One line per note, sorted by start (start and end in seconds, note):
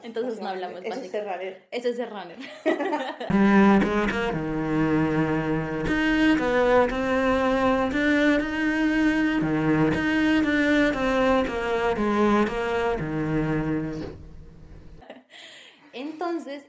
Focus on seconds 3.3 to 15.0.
3.30 3.81 G3
3.83 4.08 G#3
4.10 4.33 A#3
4.33 5.85 D#3
5.87 6.38 D#4
6.38 6.89 B3
6.90 7.91 C4
7.92 8.40 D4
8.40 9.41 D#4
9.41 9.92 D#3
9.94 10.43 D#4
10.43 10.93 D4
10.93 11.44 C4
11.47 11.96 A#3
11.96 12.47 G#3
12.47 12.98 A#3
12.99 14.01 D#3